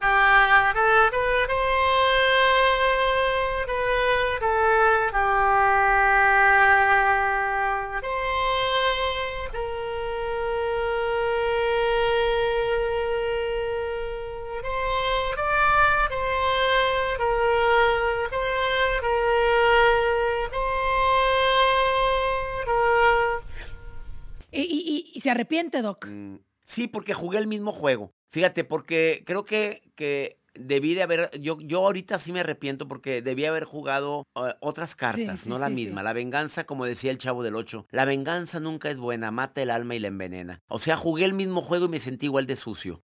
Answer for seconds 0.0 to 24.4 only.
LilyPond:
\new Staff \with { instrumentName = "oboe" } { \time 4/4 \tempo 4 = 82 g'4 a'8 b'8 c''2~ | c''4 b'4 a'4 g'4~ | g'2. c''4~ | c''4 ais'2.~ |
ais'1 | c''4 d''4 c''4. ais'8~ | ais'4 c''4 ais'2 | c''2. ais'4 | }